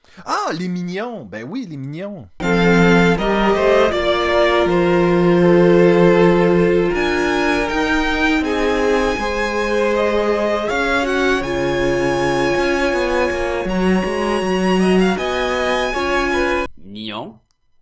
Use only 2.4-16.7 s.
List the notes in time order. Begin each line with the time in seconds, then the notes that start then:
2.40 F3 C4 A4 F5
3.18 G3 G4 A#4 D#5
3.54 A3 C5
3.90 A#3 F4 D5
4.32 A#4
4.65 F3 C5
5.40 A4
6.89 D4 A#4 G#5
7.68 D#4 G5
8.40 C4 G#4 G#5
9.17 G#3 G#4 C5
9.95 D#5
10.68 C#4 C#5 F5
11.02 F#4 F#5
11.41 C#3 F4 G#5
12.57 C#4
12.92 B3
13.30 A#3
13.64 F#3 F#4 A#5
14.05 G#3
14.41 F#3
14.79 D#5
14.99 F5
15.17 B3 D#5 G#5
15.92 C#4 F4 C#5
16.32 B4